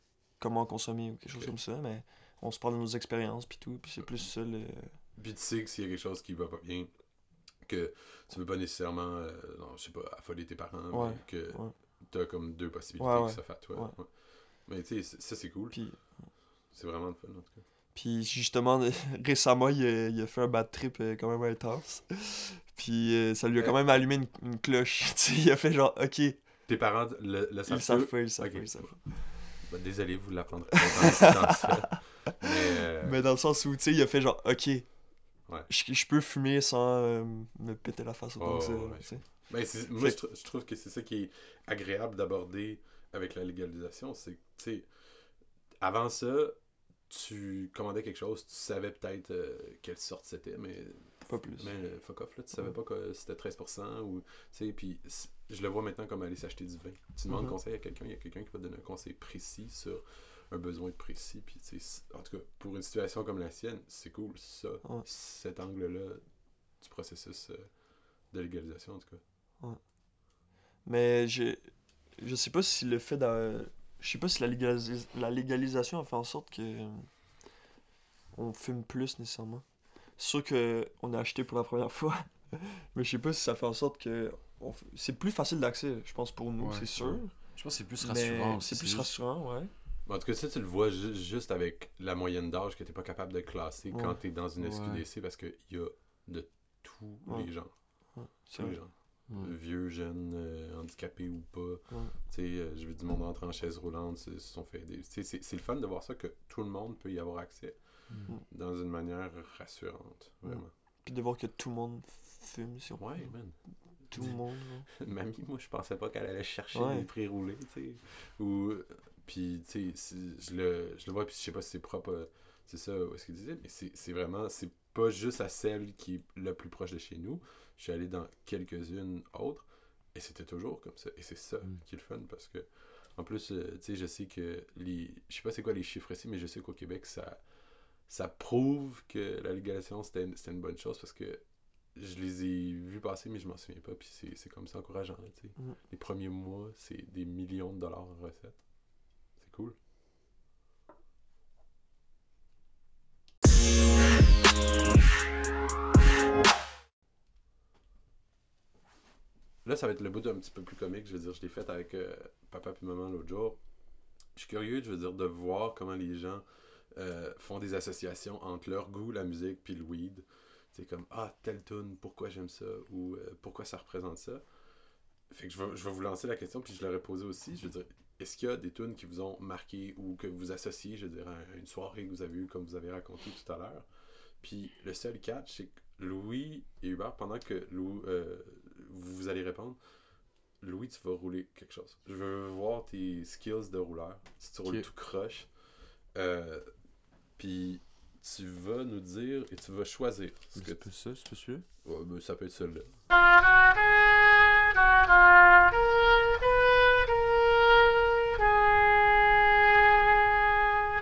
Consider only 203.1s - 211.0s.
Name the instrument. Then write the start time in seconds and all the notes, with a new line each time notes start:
oboe
203.10 F4
203.41 F#4
203.75 G#4
204.75 F#4
205.07 F4
205.71 A#4
206.41 B4
207.07 A#4
208.38 G#4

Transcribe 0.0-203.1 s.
comment consommer ou quelque chose comme ça mais on se parle de nos expériences puis tout puis c'est plus ça le Puis tu sais que s'il y a quelque chose qui va pas bien, que tu veux pas nécessairement, euh, non, je sais pas, affoler tes parents, Ouais, mais que ouais. t'as comme deux possibilités Ouais, qui ouais. s'offrent à toi. Mais tu sais, ça c'est cool. puis C'est vraiment le fun en tout cas. Puis justement, récemment, il a, il a fait un bad trip euh, quand même intense. Puis euh, ça lui a quand Ouais. même allumé une, une cloche. Il a fait genre, ok, Tes parents le, le savent. savent eux? pas, ils savent pas, ils savent pas. Bah, désolé, vous l'apprendrez pas dans. Mais, euh, Mais dans le sens où, tu sais, il a fait genre, ok, Ouais. je, je peux fumer sans euh, me péter la face autant Oh, ouais. Ben, c'est- moi, je, je trouve que c'est ça qui est agréable d'aborder avec la légalisation. C'est que, tu sais, avant ça, tu commandais quelque chose, tu savais peut-être euh, quelle sorte c'était, mais, Pas plus. mais euh, fuck off, là, tu savais Ouais. pas que c'était 13%, ou, tu sais, puis je le vois maintenant comme aller s'acheter du vin. Tu demandes Mhm. conseil à quelqu'un, il y a quelqu'un qui va te donner un conseil précis sur un besoin précis, puis, tu sais, en tout cas, pour une situation comme la sienne, c'est cool, ça, Ouais. cet angle-là du processus euh, de légalisation, en tout cas. Mais je, je sais pas si le fait de. Je sais pas si la, légalis- la légalisation a fait en sorte que. On fume plus nécessairement. C'est sûr que on a acheté pour la première fois. Mais je sais pas si ça fait en sorte que. on C'est plus facile d'accès, je pense, pour nous, Ouais, c'est sûr. Je pense que c'est plus rassurant. C'est plus juste- rassurant, ouais. En tout cas, ça, tu le vois ju- juste avec la moyenne d'âge que tu pas capable de classer Ouais. quand tu es dans une Ouais. SQDC parce qu'il y a de tous Ouais. les gens. Tous les gens. Ouais. Vieux, jeunes, euh, handicapés ou pas. Tu sais, euh, je veux du monde rentrer en chaise roulante, se se sont fait aider. Tu sais, C'est c'est le fun de voir ça que tout le monde peut y avoir accès Mm. dans une manière rassurante. Vraiment. Puis de voir que tout le monde fume, si on Ouais, man. Tout le monde. là. Mamie, moi, je pensais pas qu'elle allait chercher Ouais. des pré-roulés, tu sais. Ou, puis, tu sais, je le, je le vois, puis je sais pas si c'est propre, euh, c'est ça, où est-ce qu'il disait, mais c'est c'est vraiment, c'est pas juste à celle qui est le plus proche de chez nous. Je suis allé dans quelques-unes autres, et c'était toujours comme ça. Et c'est ça Mm. qui est le fun, parce que En plus, euh, tu sais, je sais que les. Je sais pas c'est quoi les chiffres ici, mais je sais qu'au Québec, ça. Ça prouve que la légalisation, c'était une, bonne chose parce que je les ai vus passer, mais je m'en souviens pas. Puis c'est, comme ça encourageant, là. Mhm. Les premiers mois, c'est des millions de dollars en recettes. C'est cool. Là, ça va être le bout un petit peu plus comique. Je veux dire, je l'ai fait avec euh, papa et maman l'autre jour. Je suis curieux, je veux dire, de voir comment les gens euh, font des associations entre leur goût, la musique, puis le weed. C'est comme, ah, telle tune, pourquoi j'aime ça, ou euh, pourquoi ça représente ça? Fait que je vais, je vais vous lancer la question, puis je l'aurais posée aussi. Je veux dire, est-ce qu'il y a des tunes qui vous ont marqué ou que vous associez, je veux dire, à une soirée que vous avez eue, comme vous avez raconté tout à l'heure? Puis le seul catch, c'est que Louis et Hubert, pendant que Lou, euh, vous allez répondre, Louis, tu vas rouler quelque chose. Je veux voir tes skills de rouleur. Si tu roules tout croche. Euh, puis tu vas nous dire et tu vas choisir. ce que ça, c'est celui-là? Ouais, ben, ça peut être celui-là.